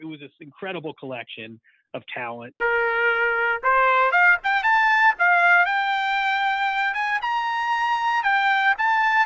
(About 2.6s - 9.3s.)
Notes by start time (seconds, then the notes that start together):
2.60 A#4
3.63 C5
4.11 F5
4.43 G5
4.63 A5
5.19 F5
5.65 G5
6.94 G#5
7.21 A#5
8.23 G5
8.77 A5